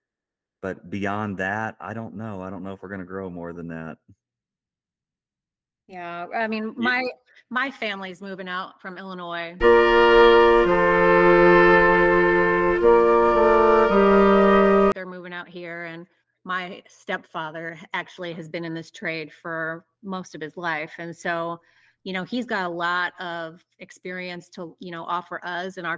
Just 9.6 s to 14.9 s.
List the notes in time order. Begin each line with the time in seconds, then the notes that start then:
9.60 A#3 F4 A#4 D5
10.64 F3 A4 C5
12.81 A#3 A#4 D5
13.34 A3
13.88 G3 G4 D#5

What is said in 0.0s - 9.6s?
But beyond that, I don't know. I don't know if we're going to grow more than that. Yeah, I mean, my my family's moving out from Illinois.